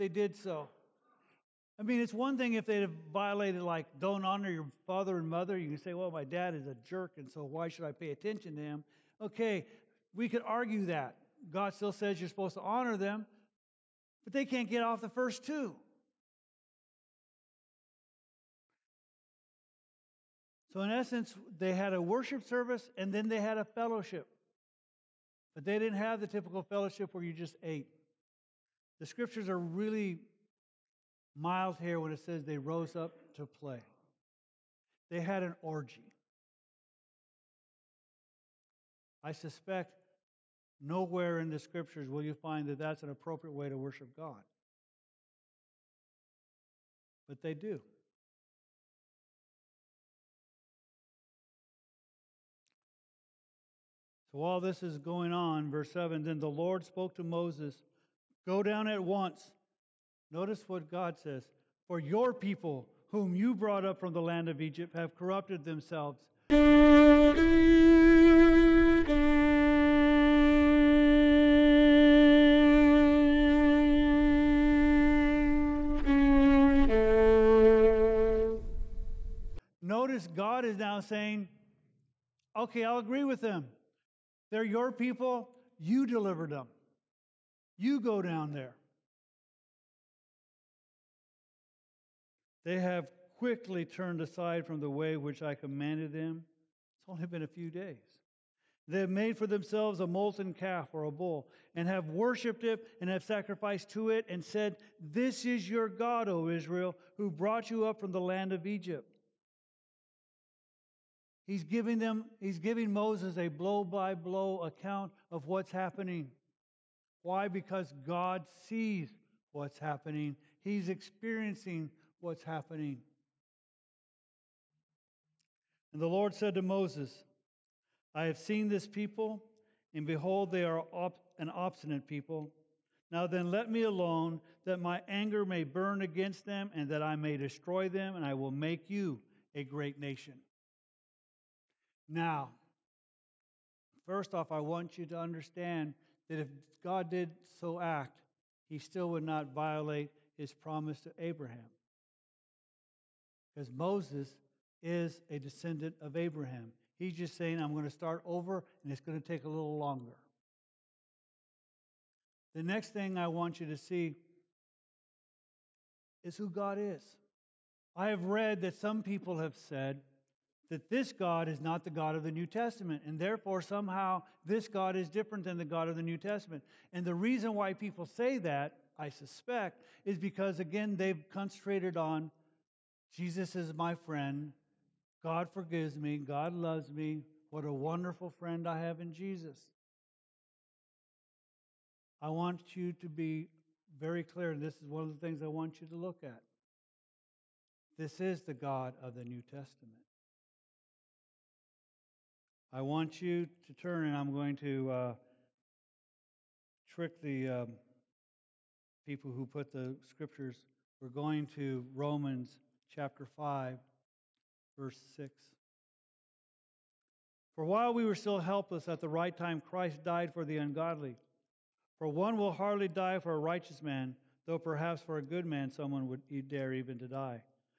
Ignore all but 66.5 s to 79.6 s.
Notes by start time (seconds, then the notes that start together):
66.50 D4
67.36 E4
69.07 D4
76.04 C#4
76.88 A3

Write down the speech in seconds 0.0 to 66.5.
They did so. I mean, it's one thing if they'd have violated, like, don't honor your father and mother. You can say, well, my dad is a jerk, and so why should I pay attention to him? Okay, we could argue that. God still says you're supposed to honor them, but they can't get off the first two. So, in essence, they had a worship service and then they had a fellowship. But they didn't have the typical fellowship where you just ate. The scriptures are really mild here when it says they rose up to play. They had an orgy. I suspect nowhere in the scriptures will you find that that's an appropriate way to worship God. but they do. So while this is going on, verse 7 then the Lord spoke to Moses, Go down at once. Notice what God says For your people, whom you brought up from the land of Egypt, have corrupted themselves.